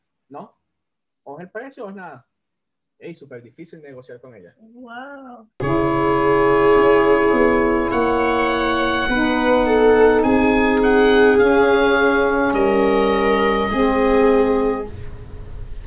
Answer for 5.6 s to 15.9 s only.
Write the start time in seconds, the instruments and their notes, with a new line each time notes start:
5.60 tuba C#3, saxophone E4, viola G#4, oboe C#5
6.75 tuba C#4
7.32 tuba B3
7.91 tuba A#3, viola C#5, oboe F#5
9.08 tuba B3, saxophone D#4, viola B4
9.66 viola A4
10.22 tuba C4, viola G#4, oboe G#5
10.82 oboe F#5
11.37 saxophone C#4, tuba C#4, oboe F5
12.52 tuba G3, viola A#4, oboe D#5
13.69 tuba G#3, saxophone C4, viola G#4